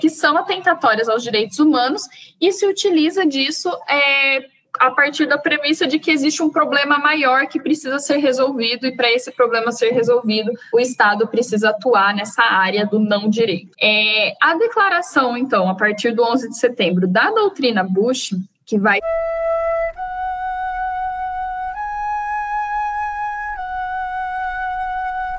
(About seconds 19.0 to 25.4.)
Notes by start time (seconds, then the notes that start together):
19.00 E5
19.95 F#5
21.74 G#5
23.55 F#5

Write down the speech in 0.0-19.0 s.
Que são atentatórias aos direitos humanos e se utiliza disso é, a partir da premissa de que existe um problema maior que precisa ser resolvido, e para esse problema ser resolvido, o Estado precisa atuar nessa área do não direito. É, a declaração, então, a partir do 11 de setembro, da doutrina Bush, que vai